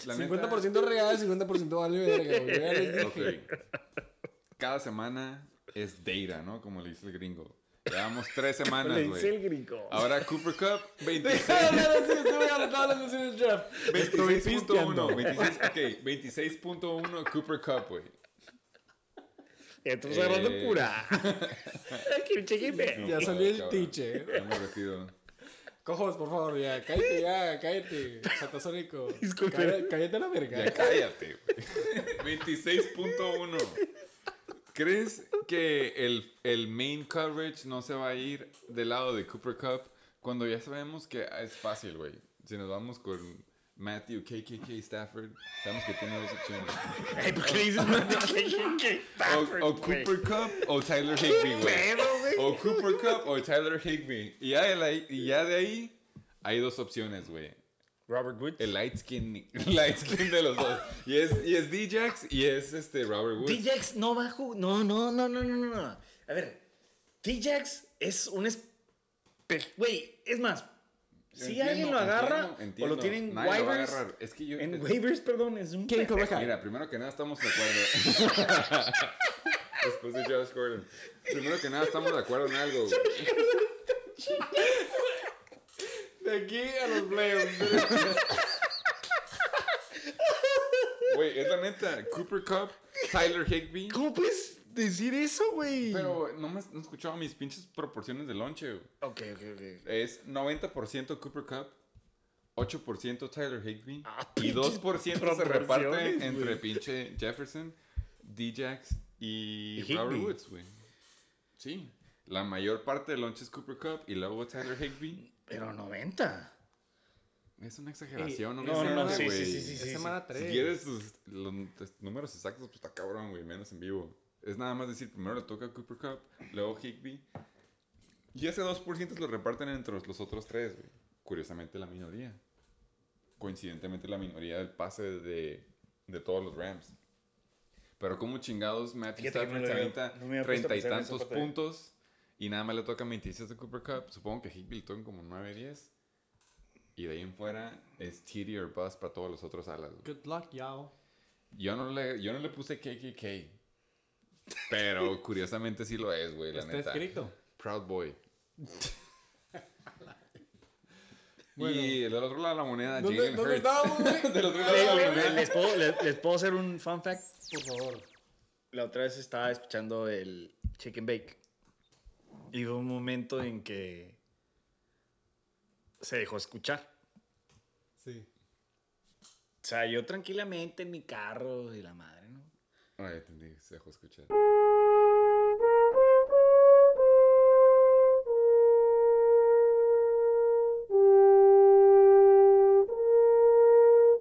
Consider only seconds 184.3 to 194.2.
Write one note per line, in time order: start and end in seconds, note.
184.30 185.59 G#4
185.59 185.92 A#4
185.94 186.27 C5
186.29 186.95 C#5
186.96 188.26 C5
188.26 190.89 A#4
190.89 192.87 G4
192.88 194.20 A#4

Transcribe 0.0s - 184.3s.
La neta, 50% real, 50% vale verga, güey. Ya les dije. Ok. Cada semana es data, ¿no? Como le dice el gringo. Llevamos tres semanas, Le dice el güey. gringo. Ahora Cooper Cup, 26. Deja de hablar así, estoy hablando hablando así en el draft. Estoy 26.1. pisteando. 26, ok, 26.1 Cooper Cup, güey. Ya estamos agarrando Eh. and bake. Ya salió el retiro. Cojos, por favor, ya. Cállate, ya, cállate. Satasónico. Disculpe. Cállate, cállate a la verga. Ya cállate, güey. 26.1. ¿Crees que el, el main coverage no se va a ir del lado de Cooper Cup cuando ya sabemos que es fácil, güey? Si nos vamos con Matthew KKK Stafford, sabemos que tiene dos opciones. Ay, ¿por qué le dices que O, o Cooper Cup o Tyler Higby, güey. O Cooper Cup o Tyler Higby. Y ya, de ahí- y ya de ahí hay dos opciones, güey. Robert Woods. El light skin, light skin de los dos. Y es, y es D-Jax y es este Robert Woods. D-Jax no va a jugar. No, no, no, no, no, no, no. A ver, D-Jax es un. Güey, es más. Si Entiendo, alguien lo agarra entiendo, entiendo. o lo tiene en Nadie waivers. Es que yo. En es- waivers, perdón, es un. ¿Quién? Mira, primero que nada estamos de acuerdo. Después de Josh Gordon. Primero que nada estamos de acuerdo en algo. güey. De aquí a los playoffs. Güey, es la neta. Cooper Cup, Tyler Higby. ¿Cómo puedes decir eso, güey? Pero no me no he escuchado mis pinches proporciones de lonche. güey. Ok, ok, ok. Es 90% Cooper Cup, 8% Tyler Higby Ah, y 2% se reparte entre pinche Jefferson, D-Jax y, Y. Robert Woods, güey. Sí. La mayor parte del lunch es Cooper Cup y luego Tyler Higby. Pero 90. Es una exageración, no, no, no, no, sé, sí, sí, sí, sí. Es semana Si 3. quieres sus- los números exactos, pues está cabrón, güey, menos en vivo. Es nada más decir, primero le toca a Cooper Cup, luego Higby. Y ese 2% lo reparten entre los otros tres, güey. Curiosamente la minoría. Coincidentemente la minoría del pase de, de todos los Rams. Pero como chingados Matthew Stafford se lo había- avienta no y tantos puntos Y nada más le tocan 26 de Cooper Cup. Supongo que Higby tocan como 9, 10. Y de ahí en fuera es TD or Bust para todos los otros alas. güey. Good luck, y'all. Yo no le, yo no le puse KKK. Pero curiosamente sí lo es, güey, la Está neta. escrito. Proud Boy. Bueno. y del otro lado de la moneda, ¿Dónde, Jalen ¿dónde Hurts. estábamos, güey? Del otro lado de Le- la le- moneda. les, puedo, les- les puedo hacer un fun fact. Por favor. La otra vez estaba escuchando el Chicken Bake. Y hubo un momento en que se dejó escuchar. Sí. O sea, yo tranquilamente en mi carro y la madre, ¿no? Ay, entendí, se dejó escuchar.